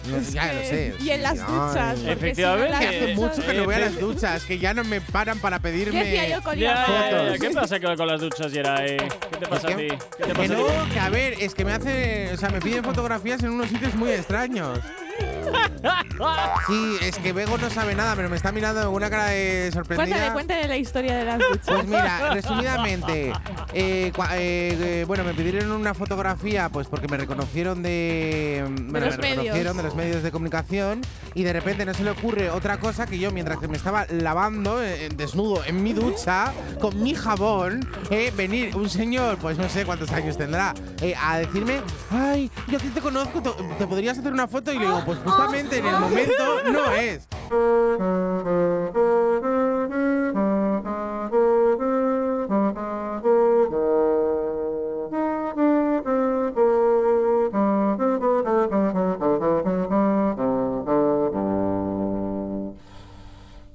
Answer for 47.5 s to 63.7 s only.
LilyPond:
\new Staff \with { instrumentName = "bassoon" } { \time 4/4 \tempo 4 = 126 ais4 fis4 f4 ais4 | c'4 cis'4 g4 gis4 | ais4 c'4. g8 gis4 | ais4 dis2. |
dis'4 d'4 c'4 ais4~ | ais4 g4 c'8 b8 a8 g8 | fis8 d8 e8 fis8 g4 c4 | d4 g,2. | }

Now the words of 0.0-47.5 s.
No, ya lo sé. Y en las duchas. Efectivamente. si no, Que las hace mucho que no voy a las duchas, que ya no me paran para ¿Qué pedirme. hacía yo con Ya, fotos? ¿Qué pasa que con las duchas, Yeray? ¿Qué te pasa a ti? ¿Qué? ¿Qué te Que pasa a no, ti? que a ver, es que me hace. O sea, me piden fotografías en unos sitios muy extraños. Sí, es que Bego no sabe nada, pero me está mirando con una cara de sorprendida. Cuéntale, cuéntale la historia de las duchas. Pues mira, resumidamente, eh, eh, eh, bueno, me pidieron una fotografía, pues porque me reconocieron de, bueno, los me reconocieron de los medios de comunicación y de repente no se le ocurre otra cosa que yo mientras que me estaba lavando eh, desnudo en mi ducha con mi jabón, eh, venir un señor, pues no sé cuántos años tendrá, a decirme, ay, yo a ti te conozco, te, te podrías hacer una foto y le digo, pues justamente en el momento no es.